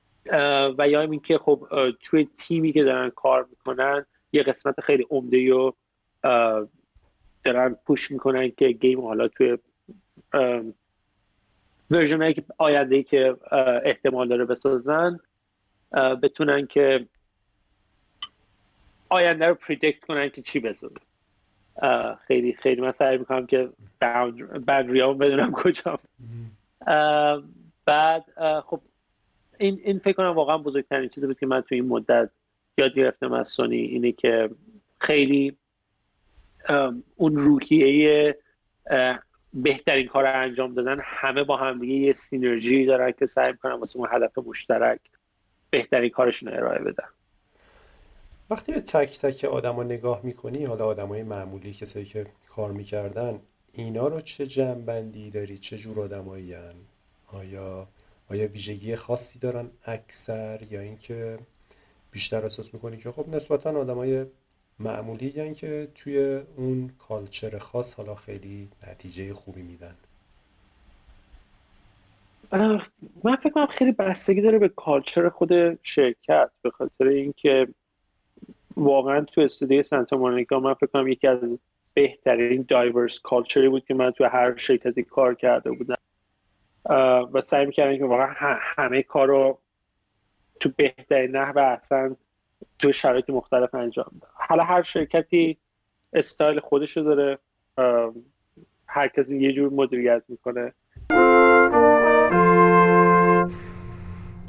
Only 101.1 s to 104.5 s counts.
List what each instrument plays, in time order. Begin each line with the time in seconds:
101.10 trombone C4, tuba F4, horn A4, trumpet F5
101.70 tuba A#3, trombone D4, horn A#4, trumpet D5
102.03 trombone D#4
102.30 tuba F3, trombone F4, horn A4, trumpet C5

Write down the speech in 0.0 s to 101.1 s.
و یا اینکه خب توی تیمی که دارن کار می‌کنن یه قسمت خیلی عمده و دارن پوش می‌کنن که گیم حالا توی ورژن که آینده که احتمال داره بسازن. بتونن که آینده رو پریدکت کنن که چی بسازن خیلی خیلی من سعی می‌کنم که بندریام بدونم کجا بعد خب این این فکر کنم واقعا بزرگترین چیزی بود که من تو این مدت یاد گرفتم از سونی اینه که خیلی اون روحیه بهترین کار رو انجام دادن. همه با هم دیگه یه سینرژی دارن که سعی می‌کنن واسه اون هدف مشترک بهترین کارشون ارائه بدن. وقتی به تک تک آدم ها نگاه می‌کنی حالا آدم های معمولی کسایی که کار می‌کردن اینا رو چه جنبندی داری؟ چه جور آدمایی آیا آیا ویژگی خاصی دارن اکثر یا اینکه بیشتر اساس می‌کنی که خب نسبتا آدمای معمولی یعنی که توی اون کالچر خاص حالا خیلی نتیجه خوبی میدن؟ من فکر کنم خیلی بستگی داره به کالچر خود شرکت به خاطر اینکه واقعا تو استودیو سانتا مونیکا من فکر کنم یکی از بهترین دایورس کالچری بود که من تو هر شرکتی کار کرده بودم. و سعی می‌کردن که واقعا همه کار رو تو بهترین نحو احسن تو شرایط مختلف انجام ده حالا هر شرکتی استایل خودشو داره هر کسی یه جور مدیریت می‌کنه.